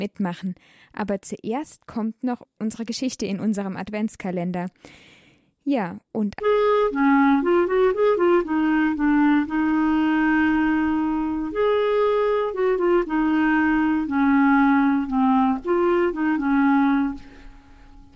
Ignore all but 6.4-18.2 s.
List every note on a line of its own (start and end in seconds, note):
6.40 6.91 G#4
6.91 7.42 C#4
7.42 7.67 F4
7.67 7.92 F#4
7.93 8.17 G#4
8.17 8.42 F4
8.43 8.95 D#4
8.95 9.46 D4
9.46 11.51 D#4
11.51 12.54 G#4
12.54 12.77 F#4
12.77 13.03 F4
13.06 14.06 D#4
14.06 15.06 C#4
15.06 15.58 C4
15.64 16.12 F4
16.12 16.37 D#4
16.37 17.14 C#4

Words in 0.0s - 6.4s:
mitmachen, aber zuerst kommt noch unsere Geschichte in unserem Adventskalender. Ja, und